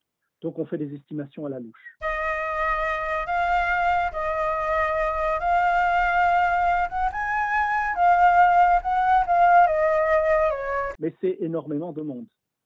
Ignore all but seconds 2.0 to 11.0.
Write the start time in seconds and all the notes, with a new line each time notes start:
2.01 D#5
3.26 F5
4.12 D#5
5.39 F5
6.88 F#5
7.12 G#5
7.95 F5
8.82 F#5
9.26 F5
9.66 D#5
10.50 C#5